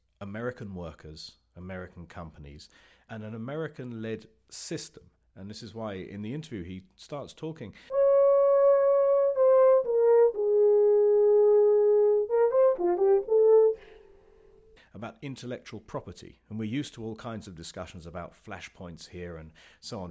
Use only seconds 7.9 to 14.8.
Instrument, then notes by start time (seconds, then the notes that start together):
horn
7.90 C#5
9.35 C5
9.84 A#4
10.34 G#4
12.29 A#4
12.51 C5
12.78 F4
12.97 G4
13.27 A4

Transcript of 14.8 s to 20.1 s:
about intellectual property. And we're used to all kinds of discussions about flashpoints here and so on.